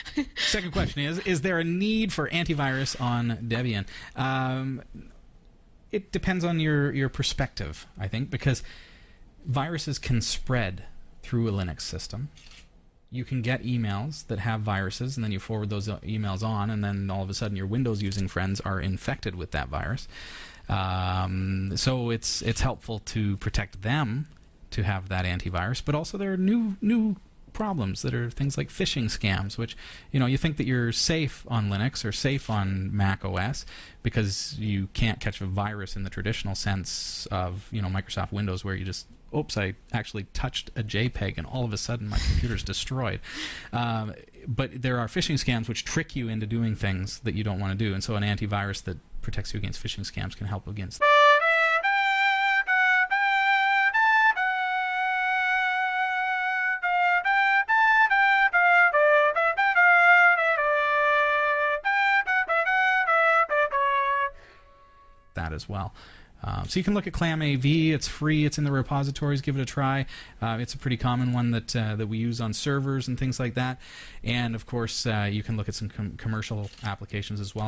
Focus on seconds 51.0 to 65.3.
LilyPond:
\new Staff \with { instrumentName = "trumpet" } { \time 4/4 \tempo 4 = 144 d''4 e''4 g''2 | fis''4 g''2 a''4 | fis''1~ | fis''2 f''4 g''4 |
a''4 g''4 f''4 d''4 | e''8 g''8 f''4. e''8 d''4~ | d''2 g''4 fis''8 e''8 | fis''4 e''4 d''8 cis''4. | }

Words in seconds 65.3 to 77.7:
that as well. Um, so you can look at ClamAV. It's free. It's in the repositories. Give it a try. Uh, it's a pretty common one that uh, that we use on servers and things like that. And of course, uh, you can look at some com- commercial applications as well.